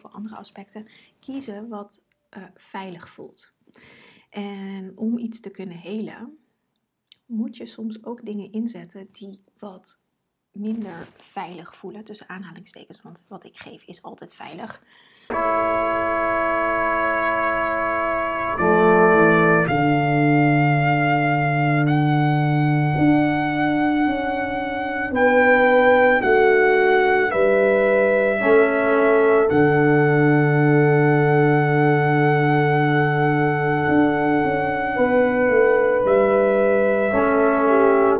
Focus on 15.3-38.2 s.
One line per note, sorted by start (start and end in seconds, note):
15.30 18.58 A3
15.30 18.58 E4
15.30 25.12 A4
15.30 18.57 C#5
18.57 19.12 F3
18.57 19.67 A3
18.57 19.66 D5
19.12 19.66 E3
19.67 22.95 D3
19.67 28.40 D4
19.67 21.86 F5
21.86 25.14 F#5
22.97 24.06 D4
24.06 25.10 C#4
25.10 26.19 B3
25.10 26.20 B4
25.10 26.21 G5
26.20 27.32 A3
26.20 27.29 F#4
26.20 27.30 F#5
27.30 28.41 G3
27.30 28.39 B4
27.30 29.49 E5
28.40 29.50 A3
28.40 29.46 C#4
28.40 34.95 A4
29.46 33.87 D3
29.46 37.10 D4
29.46 36.04 F#5
33.88 34.42 D4
34.43 34.97 C#4
34.95 35.48 B3
34.95 37.12 B4
35.48 36.03 A3
36.04 37.13 G3
36.04 38.19 E5
37.11 38.19 A3
37.11 38.19 C#4
37.11 37.67 A4
37.67 38.19 G4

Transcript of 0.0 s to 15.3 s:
veel andere aspecten, kiezen wat uh, veilig voelt. En om iets te kunnen helen, moet je soms ook dingen inzetten die wat minder veilig voelen, tussen aanhalingstekens, want wat ik geef is altijd veilig.